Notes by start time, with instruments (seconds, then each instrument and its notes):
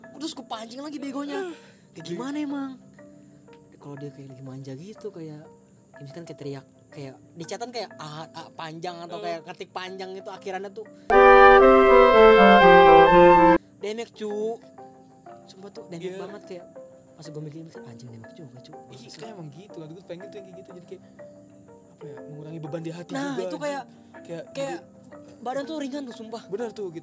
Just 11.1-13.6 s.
11.10 bassoon B3, clarinet G4, oboe D5, flute G5
11.59 bassoon C4, oboe C5, flute E5
11.88 bassoon B3
12.10 bassoon A3, clarinet A4
12.36 bassoon G3, flute F5
12.60 bassoon F3, clarinet G4, flute G5
12.84 bassoon E3
13.05 bassoon F3, clarinet F4, flute A5
13.35 clarinet E4